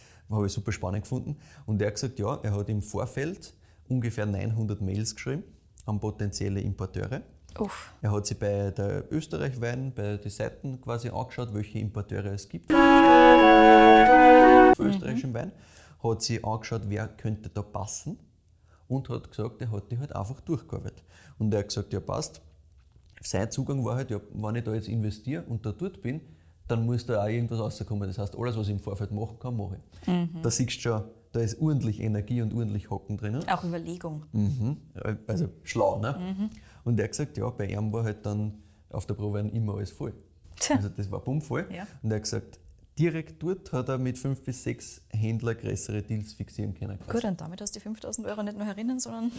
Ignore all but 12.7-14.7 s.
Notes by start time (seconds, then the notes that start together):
12.70 C#4 E4 C#5 G#5
13.06 B3
13.39 A3 F#5
14.06 B3 D#4 B4
14.42 F#4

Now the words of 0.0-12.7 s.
Habe ich super spannend gefunden. Und er hat gesagt, ja, er hat im Vorfeld ungefähr 900 Mails geschrieben an potenzielle Importeure. Uff. Er hat sich bei der Österreich-Wein, bei den Seiten quasi angeschaut, welche Importeure es gibt